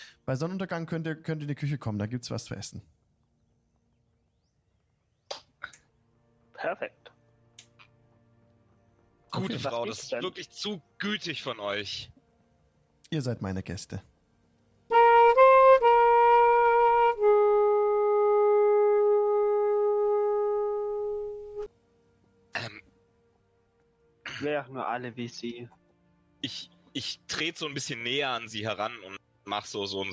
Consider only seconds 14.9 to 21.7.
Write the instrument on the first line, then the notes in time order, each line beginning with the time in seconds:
saxophone
14.90 A#4
15.34 C5
15.80 A#4
17.14 G#4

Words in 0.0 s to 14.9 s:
bei Sonnenuntergang könnt ihr, könnt ihr in die Küche kommen, da gibt's was zu essen. Perfekt. Gute Okay. Frau, das ist ist denn? wirklich zu gütig von euch. Ihr seid meine Gäste.